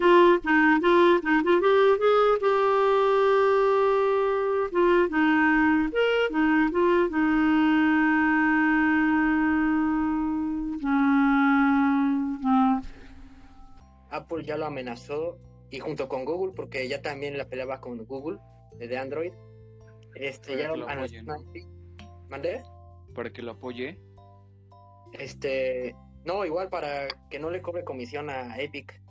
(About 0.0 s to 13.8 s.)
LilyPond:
\new Staff \with { instrumentName = "clarinet" } { \time 4/4 \tempo 4 = 150 f'4 dis'4 f'4 dis'8 f'8 | g'4 gis'4 g'2~ | g'2.~ g'8. f'16~ | f'8. dis'2 ais'4 dis'16~ |
dis'8. f'4 dis'2~ dis'16~ | dis'1~ | dis'2. cis'4~ | cis'2. c'4 | }